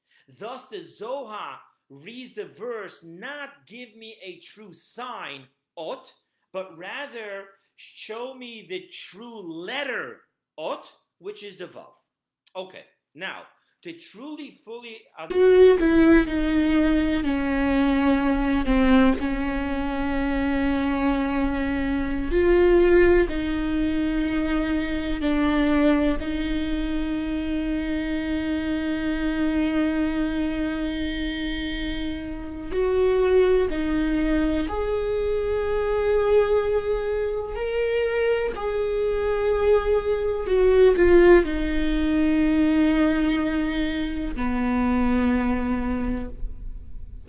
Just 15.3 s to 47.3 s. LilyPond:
\new Staff \with { instrumentName = "viola" } { \time 4/4 \tempo 4 = 62 fis'8 e'8 dis'4 cis'4. c'8 | cis'2.~ cis'16 f'8.~ | f'16 dis'2 d'4 dis'8.~ | dis'1~ |
dis'2 fis'4 dis'4 | gis'2. ais'4 | gis'2 fis'8 f'8 dis'4~ | dis'2 b2 | }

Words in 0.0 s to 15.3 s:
Thus, the Zohar reads the verse not give me a true sign, ot, but rather show me the true letter, ot, which is the Vav. Okay, now to truly fully